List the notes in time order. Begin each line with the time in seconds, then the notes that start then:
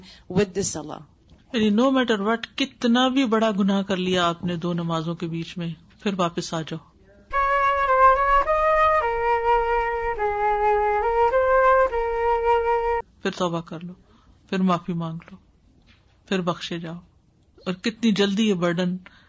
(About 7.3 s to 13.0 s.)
7.32 C#5
7.87 C5
8.15 C#5
8.45 D#5
9.01 A#4
10.17 G#4
11.01 A#4
11.31 C5
11.90 A#4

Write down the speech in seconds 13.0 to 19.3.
پھر توباہ کر لو پھر معافی مانگ لو پھر بخشے جاؤ اور کتنی جلدی یہ برڈن